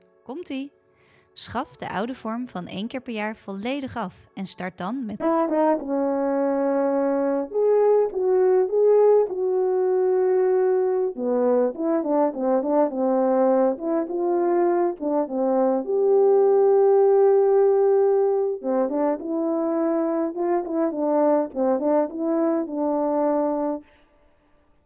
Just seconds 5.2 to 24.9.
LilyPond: \new Staff \with { instrumentName = "horn" } { \time 4/4 \tempo 4 = 103 e'8 dis'8 cis'2. | gis'4 fis'4 gis'4 fis'4~ | fis'2~ fis'16 b4 e'8 d'16~ | d'16 c'8 d'8 c'4. e'8 f'8.~ |
f'8. d'8 c'4 g'4.~ g'16~ | g'2. c'8 d'8 | e'2 f'8 e'8 d'4 | c'8 d'8 e'4 d'2 | }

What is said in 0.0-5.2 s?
Komt-ie! Schaf de oude vorm van één keer per jaar volledig af en start dan met